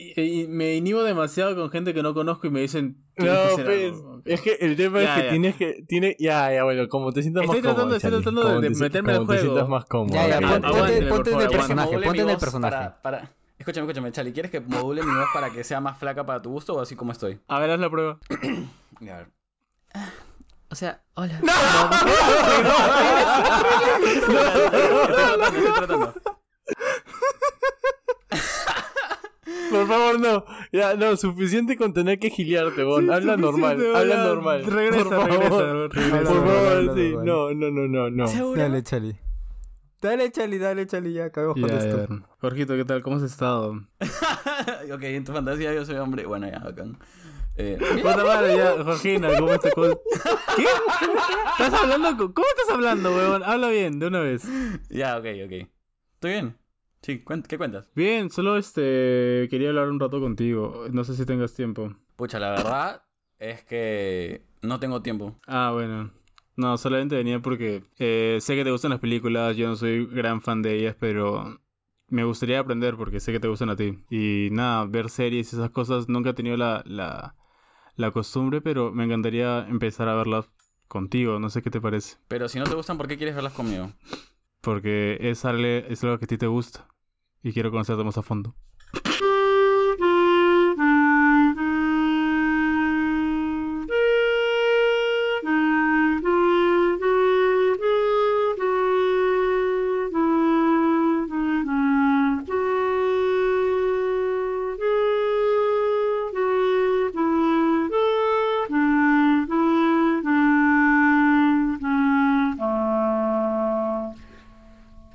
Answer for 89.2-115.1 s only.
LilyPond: \new Staff \with { instrumentName = "clarinet" } { \time 4/4 \tempo 4 = 77 g'4 f'4 d'4 dis'4~ | dis'2 ais'2 | dis'4 f'4 fis'4 gis'4 | fis'2 e'4. dis'8 |
cis'4 fis'2. | gis'2 fis'4 e'4 | a'4 d'4 e'4 d'4~ | d'4 cis'4 a2 | }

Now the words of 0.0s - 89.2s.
y- y me inhibo demasiado con gente que no conozco y me dicen... No, "Tienes que hacer pues, algo". es que el tema Ya, es que ya. tienes que, tiene, ya, ya, bueno, como te sientas Estoy más cómodo, tratando- estoy tratando de- meterme al como te juego. sientas más cómodo. Ya, ya, pon- ponte, en el ¿Quieres que personaje, ponte en el personaje. Para, para- Escúchame, escúchame, Charlie. ¿Quieres que module mi voz para que sea más flaca para tu gusto o así como estoy? A ver, haz la prueba. A ver. O sea, hola. Estoy tratando. Por favor, no. Ya, no, suficiente con tener que giliarte, bon. habla normal, habla normal. Regresa, por favor. regresa, regresa. Por favor, sí. No, no, no, no, no. ¿Seguro? Dale, Charlie. Dale, Charlie, dale, Charlie, ya acabemos con Ya, esto. Jorgito, ¿qué tal? ¿Cómo has estado? ok, en tu fantasía yo soy hombre. Bueno, ya, bacán. Eh, Puta madre, ya, Jorgina, ¿cómo estás? ¿Cómo- ¿Qué? ¿Estás hablando? con- ¿Cómo estás hablando, weón? Habla bien, de una vez. ya, ok, ok. ¿Estoy bien? Sí, cuen- ¿qué cuentas? Bien, solo este quería hablar un rato contigo. No sé si tengas tiempo. Pucha, la verdad es que no tengo tiempo. Ah, bueno. No, solamente venía porque eh, sé que te gustan las películas, yo no soy gran fan de ellas, pero me gustaría aprender porque sé que te gustan a ti. Y nada, ver series y esas cosas, nunca he tenido la, la, la costumbre, pero me encantaría empezar a verlas contigo, no sé qué te parece. Pero si no te gustan, ¿por qué quieres verlas conmigo? Porque es algo, es algo que a ti te gusta y quiero conocerte más a fondo.